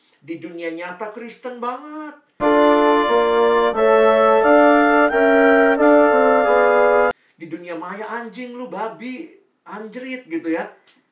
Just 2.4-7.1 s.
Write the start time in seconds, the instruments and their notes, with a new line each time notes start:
2.40 bassoon D4, trombone F4, horn A4, clarinet D5
3.08 bassoon A#3, horn D5
3.72 bassoon A3, trombone A4, horn C#5, clarinet E5
4.42 bassoon D4, horn D5, clarinet F5
5.09 bassoon C#4, trombone A#4, horn E5, clarinet G5
5.77 bassoon D4, trombone A4, horn D5, clarinet F5
6.11 bassoon C4
6.44 bassoon B3, trombone G#4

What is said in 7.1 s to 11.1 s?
Di dunia maya anjing lu babi anjrit gitu ya.